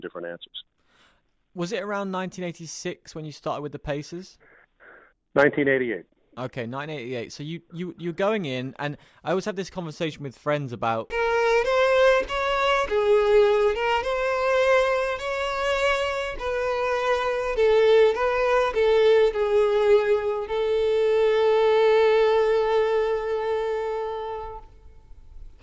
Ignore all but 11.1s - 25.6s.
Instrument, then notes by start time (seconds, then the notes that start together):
violin
11.10 A#4
11.64 C5
12.28 C#5
12.89 G#4
13.75 A#4
14.03 C5
15.18 C#5
16.38 B4
17.55 A4
18.14 B4
18.74 A4
19.32 G#4
20.47 A4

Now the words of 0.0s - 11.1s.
different answers was it around 1986 when you started with the Pacers? 1988. Okay, 1988. So you you you're going in, and I always have this conversation with friends about